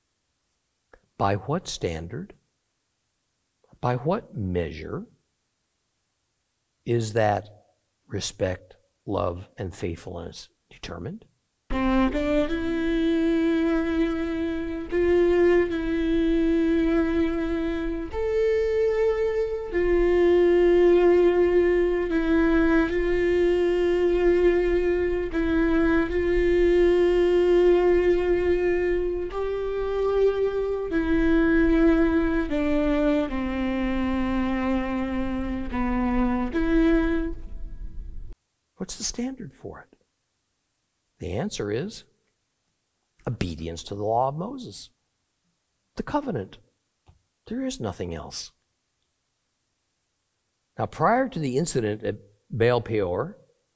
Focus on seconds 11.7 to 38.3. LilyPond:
\new Staff \with { instrumentName = "viola" } { \time 4/4 \tempo 4 = 75 c'8 d'8 e'2. | f'4 e'2. | a'2 f'2~ | f'4 e'4 f'2~ |
f'4 e'4 f'2~ | f'2 g'2 | e'2 d'4 c'4~ | c'2 b4 e'4 | }